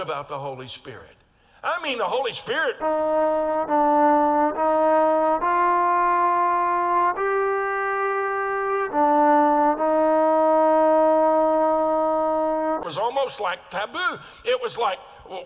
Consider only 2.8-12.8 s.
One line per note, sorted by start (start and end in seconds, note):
2.80 3.67 D#4
3.67 4.54 D4
4.55 5.40 D#4
5.40 7.14 F4
7.16 8.90 G4
8.91 9.77 D4
9.77 12.81 D#4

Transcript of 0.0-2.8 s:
about the Holy Spirit. I mean, the Holy Spirit